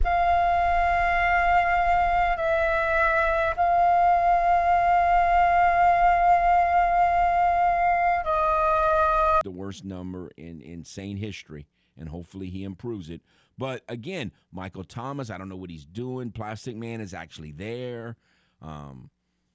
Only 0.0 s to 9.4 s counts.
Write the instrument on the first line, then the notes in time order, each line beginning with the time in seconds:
flute
0.04 F5
2.36 E5
3.56 F5
8.24 D#5